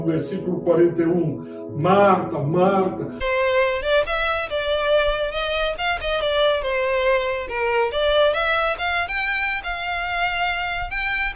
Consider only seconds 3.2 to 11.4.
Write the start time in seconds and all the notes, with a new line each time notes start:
3.20 C5
3.82 D5
4.06 E5
4.49 D5
5.31 D#5
5.78 F5
6.01 D#5
6.21 D5
6.61 C5
7.48 A#4
7.91 D5
8.33 E5
8.78 F5
9.08 G5
9.63 F5
10.90 G5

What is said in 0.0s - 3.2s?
versículo 41, Marta, Marta,